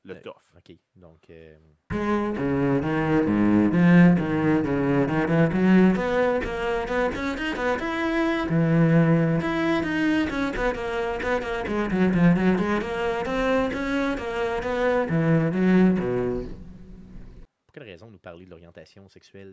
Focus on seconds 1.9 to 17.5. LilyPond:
\new Staff \with { instrumentName = "cello" } { \time 4/4 \tempo 4 = 132 gis4 cis4 dis4 gis,4 | f4 dis4 cis4 dis8 e8 | fis4 b4 ais4 b8 cis'8 | dis'8 b8 e'4. e4.~ |
e8 e'4 dis'4 cis'8 b8 ais8~ | ais8 b8 ais8 gis8 fis8 f8 fis8 gis8 | ais4 c'4 cis'4 ais4 | b4 e4 fis4 b,4 | }